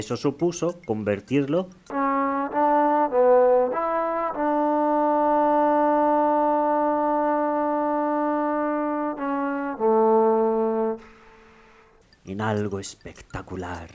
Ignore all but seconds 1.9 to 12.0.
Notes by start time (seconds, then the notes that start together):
1.90 C#4
2.51 D4
3.10 B3
3.73 E4
4.34 D4
9.17 C#4
9.77 A3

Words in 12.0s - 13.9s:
en algo espectacular.